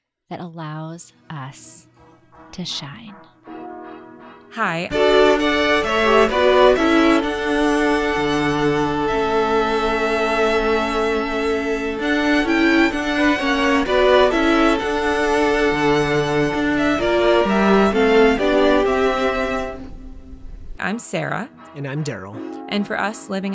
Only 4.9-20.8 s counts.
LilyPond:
<<
  \new Staff \with { instrumentName = "violin" } { \time 4/4 \tempo 4 = 129 d''4 fis''4 e''4 d''4 | e''4 fis''2.~ | fis''4 e''2.~ | e''2.~ e''16 fis''8.~ |
fis''16 g''4 fis''2 d''8.~ | d''16 e''4 fis''2~ fis''8.~ | fis''4. e''8 d''4 e''4 | f''4 d''4 e''2 | }
  \new Staff \with { instrumentName = "violin" } { \time 4/4 a'4 d''4 cis''4 b'4 | a'1~ | a'1~ | a'1~ |
a'4.~ a'16 b'8 cis''4 b'8.~ | b'16 a'2.~ a'8.~ | a'2 ais'2 | a'4 g'2. | }
  \new Staff \with { instrumentName = "viola" } { \time 4/4 fis'4 a'4. g'8 fis'4 | e'4 d'2.~ | d'4 cis'2.~ | cis'2.~ cis'16 d'8.~ |
d'16 e'4 d'4 cis'4 fis'8.~ | fis'16 e'4 d'2~ d'8.~ | d'2 f'4 g'4 | c'4 d'4 c'2 | }
  \new Staff \with { instrumentName = "cello" } { \time 4/4 d'2 a4 b4 | cis'4 d'2 d4~ | d4 a2.~ | a2.~ a16 d'8.~ |
d'16 cis'4 d'4 ais4 b8.~ | b16 cis'4 d'2 d8.~ | d4 d'4 ais4 g4 | a4 b4 c'2 | }
>>